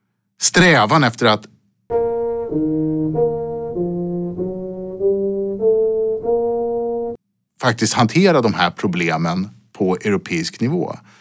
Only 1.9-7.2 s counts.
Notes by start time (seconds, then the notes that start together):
1.90 A#3
2.51 D#3
3.14 A#3
3.74 F3
4.37 F#3
4.99 G3
5.59 A3
6.23 A#3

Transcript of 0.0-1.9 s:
strävan efter att